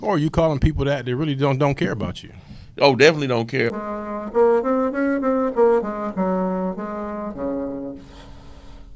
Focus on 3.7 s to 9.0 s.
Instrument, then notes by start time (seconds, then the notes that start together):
bassoon
3.70 G#3
4.33 A#3
4.62 C4
4.91 C#4
5.20 C4
5.55 A#3
5.81 G#3
6.16 F#3
6.76 G#3
7.34 C#3